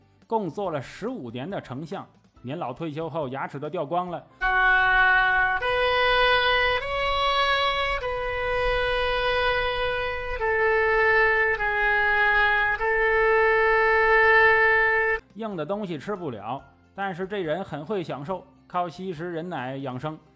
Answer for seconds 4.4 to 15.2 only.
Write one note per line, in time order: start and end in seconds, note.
4.40 5.60 F#4
5.61 6.80 B4
6.80 8.00 C#5
8.01 10.39 B4
10.39 11.57 A4
11.57 12.77 G#4
12.79 15.19 A4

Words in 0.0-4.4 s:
共做了十五年的丞相，年老退休后牙齿都掉光了，